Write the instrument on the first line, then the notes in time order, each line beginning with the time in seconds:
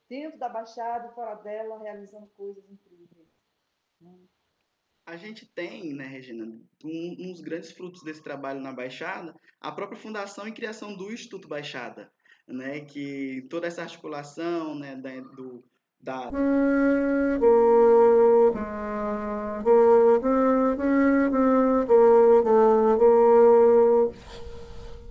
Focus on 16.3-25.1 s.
bassoon
16.30 C#4
17.40 A#3
18.54 G#3
19.64 A#3
20.21 C4
20.76 C#4
21.31 C4
21.88 A#3
22.43 A3
22.97 A#3